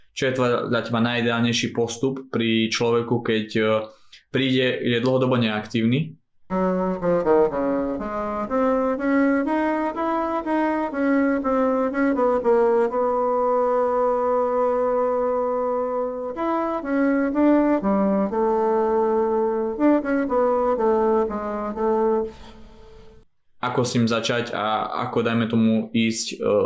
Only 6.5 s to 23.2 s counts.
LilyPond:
\new Staff \with { instrumentName = "bassoon" } { \time 4/4 \tempo 4 = 122 fis4 f8 dis8 cis4 gis4 | c'4 cis'4 dis'4 e'4 | dis'4 cis'4 c'4 cis'8 b8 | ais4 b2.~ |
b1 | e'4 cis'4 d'4 g4 | a2. d'8 cis'8 | b4 a4 gis4 a4 | }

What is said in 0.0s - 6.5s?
čo je podľa teba najideálnejší postup pri človeku, keď e, príde, je dlhodobo neaktívny,